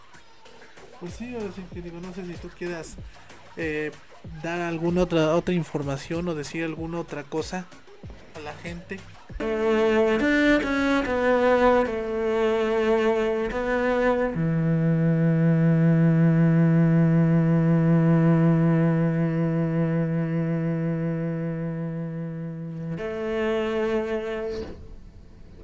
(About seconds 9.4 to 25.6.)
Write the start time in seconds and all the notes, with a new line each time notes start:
9.40 A3
10.20 D4
10.63 C#4
11.05 B3
11.85 A3
13.51 B3
14.34 E3
22.97 A3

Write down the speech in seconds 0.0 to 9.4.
Pues sí, ahora sí que digo, no sé si tú quieras eh, dar alguna otra otra información o decir alguna otra cosa a la gente